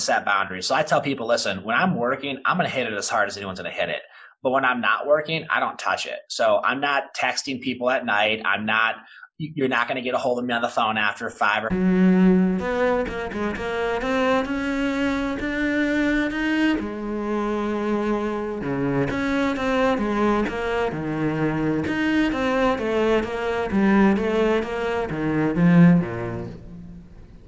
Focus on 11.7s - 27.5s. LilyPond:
\new Staff \with { instrumentName = "cello" } { \time 4/4 \tempo 4 = 130 fis2 b4 ais8 gis8 | ais4 c'4 cis'2 | d'2 dis'4 gis4~ | gis2. cis4 |
cis'4 c'4 gis4 ais4 | dis2 dis'4 c'4 | a4 ais4 g4 a4 | ais4 dis4 f4 ais,4 | }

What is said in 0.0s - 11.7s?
set boundaries. So I tell people, listen, when I'm working, I'm going to hit it as hard as anyone's going to hit it. But when I'm not working, I don't touch it. So I'm not texting people at night. I'm not you're not going to get a hold of me on the phone after 5 or